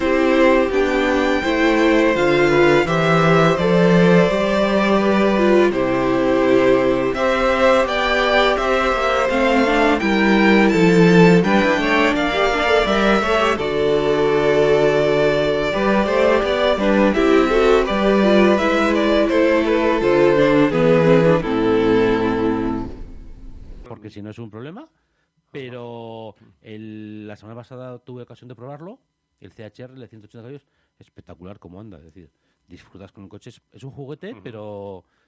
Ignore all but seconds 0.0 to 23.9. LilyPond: <<
  \new Staff \with { instrumentName = "violin" } { \time 4/4 \tempo 4 = 84 c''4 g''2 f''4 | e''4 d''2. | c''2 e''4 g''4 | e''4 f''4 g''4 a''4 |
g''4 f''4 e''4 d''4~ | d''1 | e''4 d''4 e''8 d''8 c''8 b'8 | c''4 b'4 a'2 | }
  \new Staff \with { instrumentName = "violin" } { \time 4/4 g'2 c''4. b'8 | c''2. b'4 | g'2 c''4 d''4 | c''2 ais'4 a'4 |
b'8 cis''8 d''4. cis''8 a'4~ | a'2 b'8 c''8 d''8 b'8 | g'8 a'8 b'2 a'4~ | a'4 gis'4 e'2 | }
  \new Staff \with { instrumentName = "viola" } { \time 4/4 e'4 d'4 e'4 f'4 | g'4 a'4 g'4. f'8 | e'2 g'2~ | g'4 c'8 d'8 e'2 |
d'4~ d'16 g'16 d'16 a'16 ais'8 a'16 g'16 fis'4~ | fis'2 g'4. d'8 | e'8 fis'8 g'8 f'8 e'2 | f'8 d'8 b8 c'16 d'16 c'2 | }
  \new Staff \with { instrumentName = "cello" } { \time 4/4 c'4 b4 a4 d4 | e4 f4 g2 | c2 c'4 b4 | c'8 ais8 a4 g4 f4 |
g16 e'16 a8 ais4 g8 a8 d4~ | d2 g8 a8 b8 g8 | c'4 g4 gis4 a4 | d4 e4 a,2 | }
>>